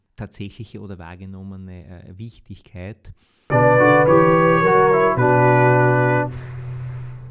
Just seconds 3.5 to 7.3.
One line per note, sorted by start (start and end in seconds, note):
3.50 3.78 B2
3.50 3.79 D4
3.50 4.61 B4
3.50 4.06 D5
3.78 4.06 D3
3.78 4.06 F#4
4.06 4.62 E3
4.06 4.63 G4
4.06 5.17 C#5
4.61 5.16 F#3
4.61 4.92 F#4
4.61 5.16 A#4
4.92 5.19 E4
5.16 6.27 B2
5.16 6.30 D4
5.16 6.27 F#4
5.16 6.28 B4